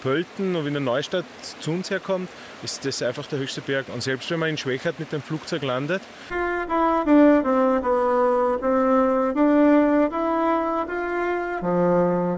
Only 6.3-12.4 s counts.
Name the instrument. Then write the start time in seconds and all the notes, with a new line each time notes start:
bassoon
6.30 F4
6.68 E4
7.05 D4
7.43 C4
7.82 B3
8.61 C4
9.34 D4
10.10 E4
10.87 F4
11.61 F3